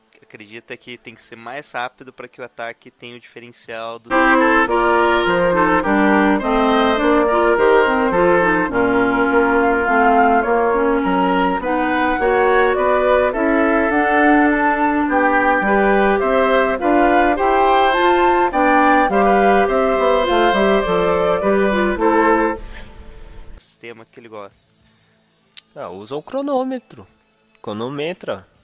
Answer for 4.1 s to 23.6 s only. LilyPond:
<<
  \new Staff \with { instrumentName = "flute" } { \time 4/4 \tempo 4 = 104 c''4 d''4 c''4 ais'4 | dis''4 d''4 c''2 | ais'4. f''16 ais'16 f''4 cis''4 | ais''4 fis''2 d''4 |
e''4 fis''4 a''4 g''4~ | g''4 e''4 f''4 g''4 | a''4 g''4 f''4 e''4 | f''8 e''8 d''2 c''4 | }
  \new Staff \with { instrumentName = "oboe" } { \time 4/4 g'8 a'8 ais'4. a'8 g'4 | c''4. ais'4. a'4 | f'1 | ais'4 b'4 cis''4 b'4 |
a'2. g'4 | b'4 c''4 b'4 c''4~ | c''4 d''4 c''16 b'8. c''4~ | c''2 b'4 a'4 | }
  \new Staff \with { instrumentName = "clarinet" } { \time 4/4 e'4 f'4. dis'8 d'4 | c'4 d'8 f'8 g'8 c'8 f'8 dis'8 | cis'2 c'4 ais8 cis'8~ | cis'4 dis'4 fis'2 |
e'4 d'2. | g'2 f'4 g'4 | f'4 d'4 g'2 | f'8 g'8 a'4 g'8 f'8 e'4 | }
  \new Staff \with { instrumentName = "bassoon" } { \time 4/4 c'4 ais4 f4 g4 | a4 ais4 dis4 f4 | ais,4 ais4 a4 ais4 | fis4 b4 ais4 b4 |
cis'4 d'2 b4 | g4 c'4 d'4 e'4 | f'4 b4 g4 c'8 b8 | a8 g8 f4 g4 a4 | }
>>